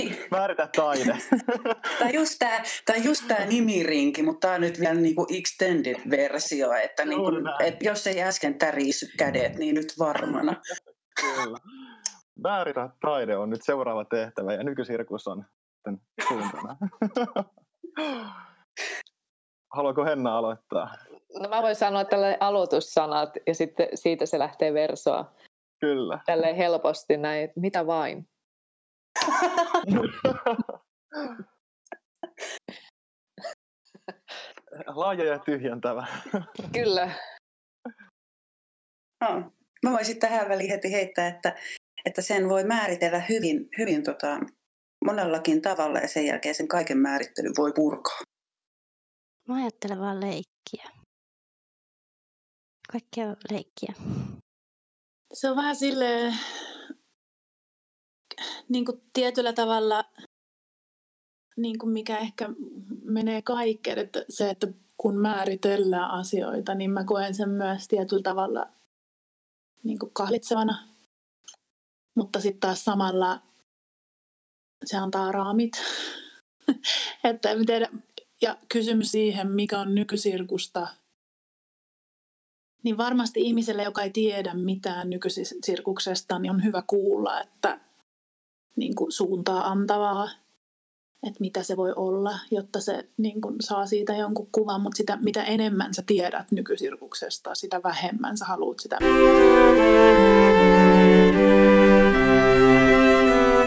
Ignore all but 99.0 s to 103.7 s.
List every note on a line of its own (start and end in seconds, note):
99.00 99.37 C4
99.00 100.54 E4
99.00 99.76 G4
99.00 101.35 C5
99.37 99.76 B3
99.76 100.15 A3
99.76 101.32 A4
100.17 100.54 G3
100.54 101.32 F#3
100.54 102.09 D4
101.32 102.14 G3
101.32 103.66 G4
101.32 102.13 B4
102.09 102.88 C3
102.09 103.65 C4
102.09 103.66 E5
102.88 103.27 C4
103.28 103.66 B3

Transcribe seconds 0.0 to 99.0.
määritä taide. Tämä on just tämä, tämä, just tämä nimirinki, mutta tämä on nyt vielä niin kuin extended-versio, että niin kuin, että jos ei äsken tärisy kädet, niin nyt varmana. Kyllä. Määritä taide on nyt seuraava tehtävä ja nykysirkus on sitten suuntana. Haluaako Henna aloittaa? No mä voin sanoa tälle aloitussanat ja sitten siitä se lähtee versoa. Kyllä. Tälleen helposti näin, että mitä vain. Laaja ja tyhjentävä. Kyllä. No, mä voisin tähän väliin heti heittää, että, että sen voi määritellä hyvin, hyvin tota, monellakin tavalla ja sen jälkeen sen kaiken määrittely voi purkaa. Mä ajattelen vaan leikkiä. Kaikkea leikkiä. Se on vähän sille niin kuin tietyllä tavalla, niin kuin mikä ehkä menee kaikkeen, että se, että kun määritellään asioita, niin mä koen sen myös tietyllä tavalla niin kuin kahlitsevana. Mutta sitten taas samalla se antaa raamit. että en tiedä. Ja kysymys siihen, mikä on nykysirkusta, niin varmasti ihmiselle, joka ei tiedä mitään nykyisestä sirkuksesta, niin on hyvä kuulla, että niin kuin suuntaa antavaa, että mitä se voi olla, jotta se niin kuin saa siitä jonkun kuvan, mutta sitä, mitä enemmän sä tiedät nykysirkuksesta, sitä vähemmän sä haluat sitä